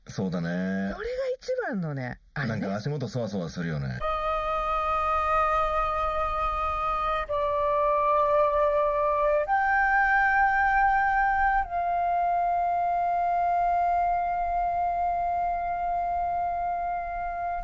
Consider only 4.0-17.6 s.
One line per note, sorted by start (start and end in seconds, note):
4.00 7.27 D#5
7.27 9.45 D5
9.45 11.64 G5
11.64 17.63 F5